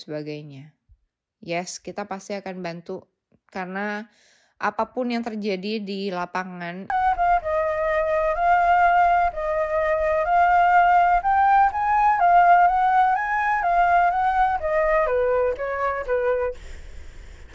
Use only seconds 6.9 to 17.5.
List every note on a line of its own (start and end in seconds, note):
6.90 7.14 F#5
7.16 7.40 F5
7.41 8.34 D#5
8.34 9.30 F5
9.33 10.25 D#5
10.25 11.21 F5
11.22 11.70 G5
11.72 12.20 G#5
12.20 12.67 F5
12.67 13.15 F#5
13.15 13.62 G#5
13.62 14.10 F5
14.10 14.58 F#5
14.60 15.06 D#5
15.06 15.54 B4
15.57 16.05 C#5
16.06 16.54 B4